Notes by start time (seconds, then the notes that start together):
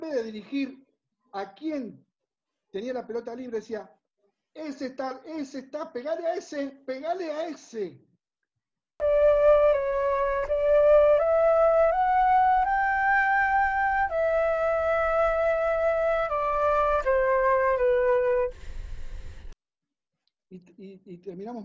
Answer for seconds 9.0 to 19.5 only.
9.00 D5
9.73 C#5
10.48 D5
11.19 E5
11.91 F#5
12.65 G5
14.09 E5
16.29 D5
17.05 C5
17.77 B4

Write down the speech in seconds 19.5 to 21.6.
Y, y- y terminamos